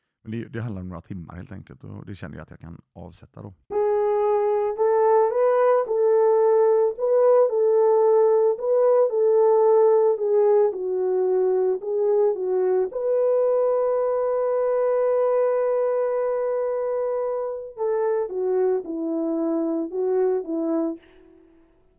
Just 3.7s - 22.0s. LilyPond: \new Staff \with { instrumentName = "horn" } { \time 4/4 \tempo 4 = 111 gis'2 a'4 b'4 | a'2 b'4 a'4~ | a'4 b'4 a'2 | gis'4 fis'2 gis'4 |
fis'4 b'2.~ | b'1~ | b'2 a'4 fis'4 | e'2 fis'4 e'4 | }